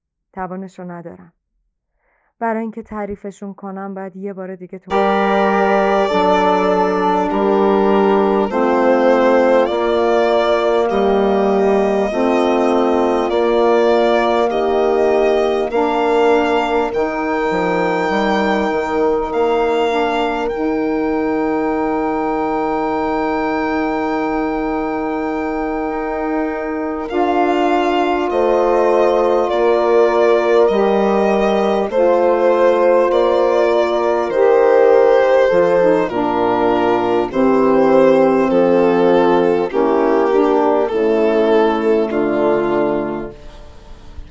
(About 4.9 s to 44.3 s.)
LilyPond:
<<
  \new Staff \with { instrumentName = "violin" } { \time 4/4 \tempo 4 = 50 d''2 ais'4 c''4 | d''4 dis''2 d''4 | dis''4 f''4 g''2 | f''4 g''2.~ |
g''2~ g''8 f''4 dis''8~ | dis''8 d''4 dis''4 c''4 d''8~ | d''8 c''4. ais'4 c''4 | a'4 g'4 a'4 f'4 | }
  \new Staff \with { instrumentName = "horn" } { \time 4/4 ais'4 a'4 g'4 f'4~ | f'4 g'4 f'2 | g'4 ais'2.~ | ais'1~ |
ais'2.~ ais'8 c''8~ | c''8 ais'2 c''4. | ais'4. a'8 f'4 g'4 | f'4 e'8 d'8 e'4 d'4 | }
  \new Staff \with { instrumentName = "saxophone" } { \time 4/4 g'4 d'2 c'4 | ais2 c'4 ais4~ | ais4 d'4 dis'2~ | dis'8 d'8 dis'2.~ |
dis'2~ dis'8 f'4.~ | f'4. g'4 f'4.~ | f'8 g'4 f'16 dis'16 d'4 c'4~ | c'4 cis'8 d'8 a2 | }
  \new Staff \with { instrumentName = "bassoon" } { \time 4/4 g4 fis4 g4 a4 | ais4 g4 a4 ais4 | dis4 ais4 dis8 f8 g8 dis8 | ais4 dis2.~ |
dis4. dis'4 d'4 a8~ | a8 ais4 g4 a4 ais8~ | ais8 dis4 f8 ais,4 e4 | f4 ais4 cis4 d4 | }
>>